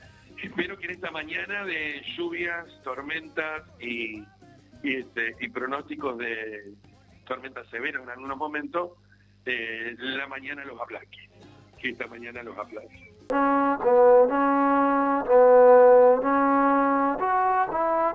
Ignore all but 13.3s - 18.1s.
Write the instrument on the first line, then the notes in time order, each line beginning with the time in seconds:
trombone
13.30 C#4
13.83 B3
14.28 C#4
15.25 B3
16.21 C#4
17.19 F#4
17.71 E4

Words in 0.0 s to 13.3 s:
Espero que en esta mañana de lluvias, tormentas y, y, este, y pronósticos de tormentas severas en algunos momentos, eh, la mañana los aplaque. Que esta mañana los aplaque.